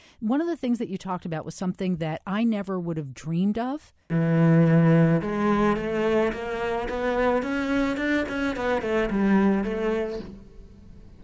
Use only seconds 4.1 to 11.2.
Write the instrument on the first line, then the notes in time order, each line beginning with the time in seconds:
cello
4.10 E3
5.21 G#3
5.76 A3
6.32 A#3
6.89 B3
7.42 C#4
7.97 D4
8.28 C#4
8.56 B3
8.81 A3
9.10 G3
9.63 A3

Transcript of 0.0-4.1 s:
one of the things that you talked about was something that I never would have dreamed of.